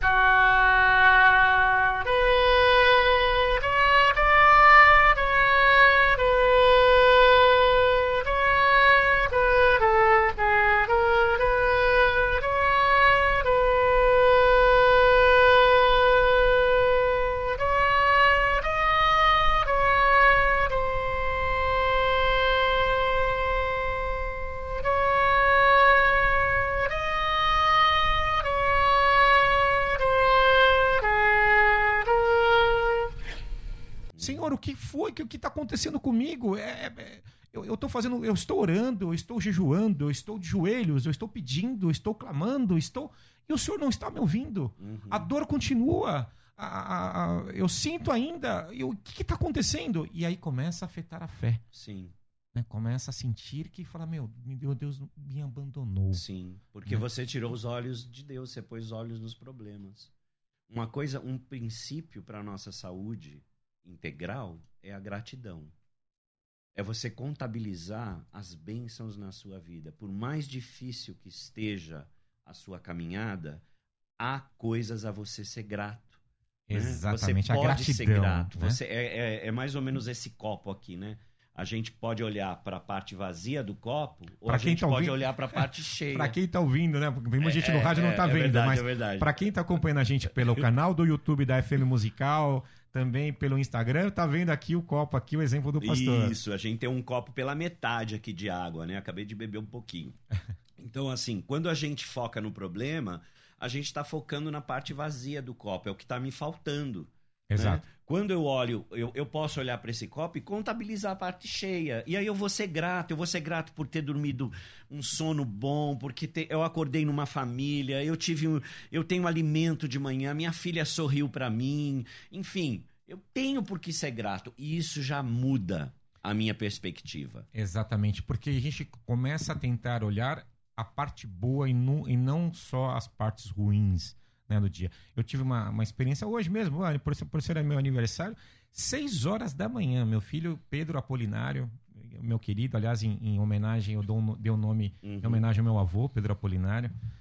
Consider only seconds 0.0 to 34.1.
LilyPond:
\new Staff \with { instrumentName = "oboe" } { \time 4/4 \tempo 4 = 58 fis'2 b'4. cis''8 | d''4 cis''4 b'2 | cis''4 b'8 a'8 gis'8 ais'8 b'4 | cis''4 b'2.~ |
b'4 cis''4 dis''4 cis''4 | c''1 | cis''2 dis''4. cis''8~ | cis''4 c''4 gis'4 ais'4 | }